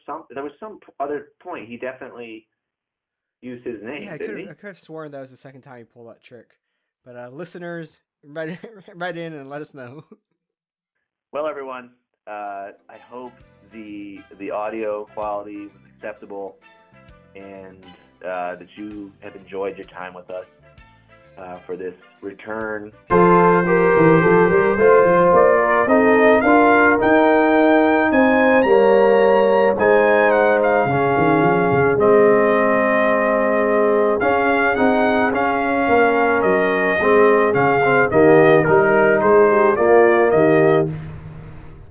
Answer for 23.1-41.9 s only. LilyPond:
<<
  \new Staff \with { instrumentName = "trumpet" } { \time 4/4 \tempo 4 = 108 c''1 | d''4 dis''4 f''4 g''4~ | g''4 gis''4 ais''2 | gis''4 fis''8 f''2~ f''8 |
dis''1 | f''4 fis''4 f''2 | dis''2 f''4 dis''4 | ais'4 c''4 d''4 dis''4 | }
  \new Staff \with { instrumentName = "horn" } { \time 4/4 a'4 ais'4 a'8 ais'8 c''4~ | c''8 ais'8 a'4 ais'2~ | ais'4 c''4 cis''2 | c''2 gis'2~ |
gis'1~ | gis'2. ais'4~ | ais'4 gis'2 g'4 | ais'4 gis'8 g'8 f'4 g'4 | }
  \new Staff \with { instrumentName = "trombone" } { \time 4/4 f'4 g'2 f'4~ | f'4 dis'4 f'4 dis'4~ | dis'2 ais2 | dis'2 cis'2 |
c'1 | cis'4 dis'4 cis'2~ | cis'4 c'4 cis'8 c'8 ais4 | dis'2 ais2 | }
  \new Staff \with { instrumentName = "tuba" } { \time 4/4 f4. e8 f8 g8 a8 f8 | ais4 c'4 d'4 dis'4~ | dis'4 c'4 g2 | gis2 cis8 dis8 f8 cis8 |
gis1 | cis'4 c'4 cis'4 ais4 | fis4 gis4 cis4 dis4 | g4 gis4 ais4 dis4 | }
>>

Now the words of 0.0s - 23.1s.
something. There was some other point he definitely used his name, yeah, I could I could have sworn that was the second time he pulled that trick. But uh, listeners, write write in and let us know. Well, everyone, uh, I hope the the audio quality was acceptable, and uh, that you have enjoyed your time with us uh, for this return